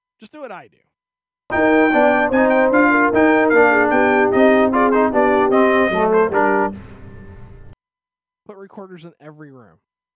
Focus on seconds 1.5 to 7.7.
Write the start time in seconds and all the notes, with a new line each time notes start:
1.50 D#4 A#4 G5
1.92 B3 D4 D5
2.29 C4 D#4 C5 G#5
2.49 G5
2.70 D4 F4 F5
2.90 A#4
3.12 D#4 G5
3.49 A#3 D4 F5
3.70 G#4
3.90 B3 G4 G5
4.31 C4 D#4 D#5
4.72 F4 G#4 D5
4.91 D#4 C5
5.10 B3 D4 G4 D5
5.50 C4 D#5
5.89 F#3 A3 A4
6.12 C5
6.29 G3 D4 G4 A#4